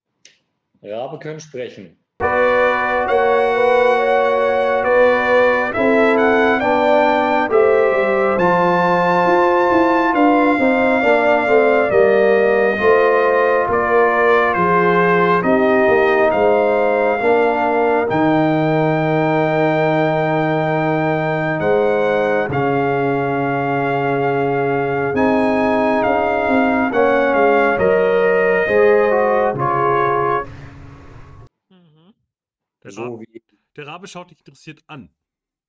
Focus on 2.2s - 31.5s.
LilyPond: <<
  \new Staff \with { instrumentName = "trumpet" } { \time 4/4 \tempo 4 = 68 d''4 fis''2 d''4 | e''8 fis''8 g''4 e''4 a''4~ | a''4 f''2 dis''4~ | dis''4 d''4 c''4 dis''4 |
f''2 g''2~ | g''2 fis''4 f''4~ | f''2 gis''4 f''4 | fis''8 f''8 dis''2 cis''4 | }
  \new Staff \with { instrumentName = "horn" } { \time 4/4 b'4 cis''8 b'8 cis''4 b'4 | a'4 d''4 c''2~ | c''4 b'8 c''8 d''2 | c''4 ais'4 gis'4 g'4 |
c''4 ais'2.~ | ais'2 c''4 gis'4~ | gis'1 | cis''2 c''4 gis'4 | }
  \new Staff \with { instrumentName = "trombone" } { \time 4/4 fis'1 | e'4 d'4 g'4 f'4~ | f'4. dis'8 d'8 c'8 ais4 | f'2. dis'4~ |
dis'4 d'4 dis'2~ | dis'2. cis'4~ | cis'2 dis'2 | cis'4 ais'4 gis'8 fis'8 f'4 | }
  \new Staff \with { instrumentName = "tuba" } { \time 4/4 b4 ais2 b4 | c'4 b4 a8 g8 f4 | f'8 e'8 d'8 c'8 ais8 a8 g4 | a4 ais4 f4 c'8 ais8 |
gis4 ais4 dis2~ | dis2 gis4 cis4~ | cis2 c'4 cis'8 c'8 | ais8 gis8 fis4 gis4 cis4 | }
>>